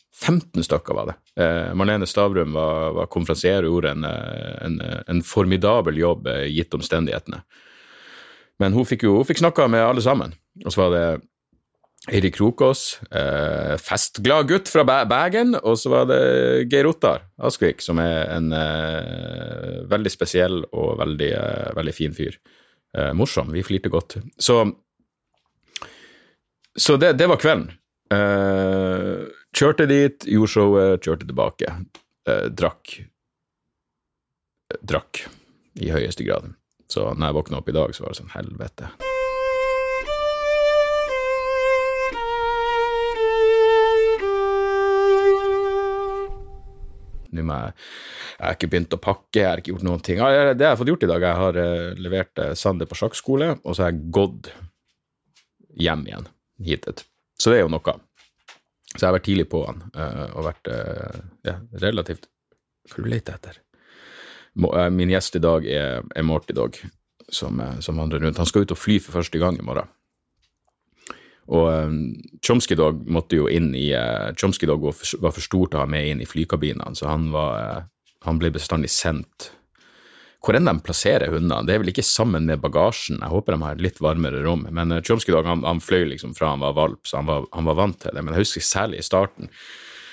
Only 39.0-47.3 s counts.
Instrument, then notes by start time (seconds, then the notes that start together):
violin
39.00 C5
40.06 D5
41.08 C5
42.12 A#4
43.15 A4
44.20 G4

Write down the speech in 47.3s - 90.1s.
Nå må jeg Jeg har ikke begynt å pakke, jeg har ikke gjort noen ting. Ja, det har jeg fått gjort i dag. Jeg har eh, levert uh, Sander på sjakkskole, og så har jeg gått hjem igjen hitet. Så det er jo noe. Så jeg har vært tidlig på han, eh, og vært eh, ja, relativt Hva er du leter etter? Eh, Min gjest i dag er, er Morty Dog, som, som vandrer rundt. Han skal ut og fly for første gang i morgen. Og Chomsky Dog måtte jo inn i Chomsky Dog var for, var for stor til å ha med inn i flykabinene, så han, var, han ble bestandig sendt Hvor enn de plasserer hundene, det er vel ikke sammen med bagasjen, jeg håper de har et litt varmere rom, men uh, Chomsky han, han fløy liksom fra han var valp, så han var, han var vant til det, men jeg husker særlig i starten